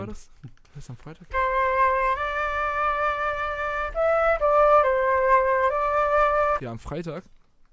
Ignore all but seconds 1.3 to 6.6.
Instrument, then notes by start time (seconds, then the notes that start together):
flute
1.32 C5
2.15 D5
3.94 E5
4.40 D5
4.83 C5
5.70 D5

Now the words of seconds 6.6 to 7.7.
Ja, am Freitag.